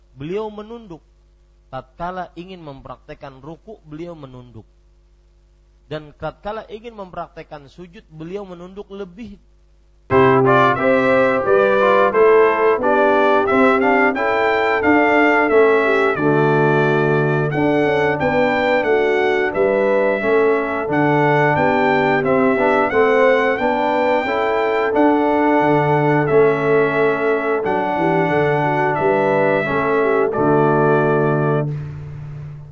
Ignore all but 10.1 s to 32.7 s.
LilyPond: <<
  \new Staff \with { instrumentName = "trumpet" } { \time 4/4 \tempo 4 = 89 c''8 d''8 e''4 d''4 c''4 | d''4 e''8 f''8 g''4 f''4 | e''4 d''2 fis''4 | g''4 fis''4 e''2 |
fis''4 g''4 e''4 fis''4 | g''2 fis''2 | e''2 fis''2 | e''2 d''2 | }
  \new Staff \with { instrumentName = "horn" } { \time 4/4 g'4 c''4 b'4 a'4 | g'2 a'2~ | a'8 g'8 fis'2 a'4 | b'4 fis'4 b'4 a'4~ |
a'4 g'2 c''4 | b'4 a'2.~ | a'2~ a'8 g'8 a'8 fis'8 | b'4 a'8 g'8 fis'2 | }
  \new Staff \with { instrumentName = "trombone" } { \time 4/4 e'8 f'8 g'4. f'8 e'4 | d'4 c'8 d'8 e'4 d'4 | cis'4 a2 d'4~ | d'2. cis'4 |
d'2 c'8 d'8 c'4 | d'4 e'4 d'2 | cis'2 d'2~ | d'4 cis'4 a2 | }
  \new Staff \with { instrumentName = "tuba" } { \time 4/4 c4 c'4 g4 a4 | b4 c'4 cis'4 d'4 | a4 d2 d'8 cis'8 | b4 a4 g4 a4 |
d4 b4 c'8 b8 a4 | b4 cis'4 d'4 d4 | a2 fis8 e8 d4 | g4 a4 d2 | }
>>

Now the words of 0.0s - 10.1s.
beliau menunduk. Tatkala ingin mempraktekkan ruku, beliau menunduk dan tatkala ingin mempraktekkan sujud beliau menunduk lebih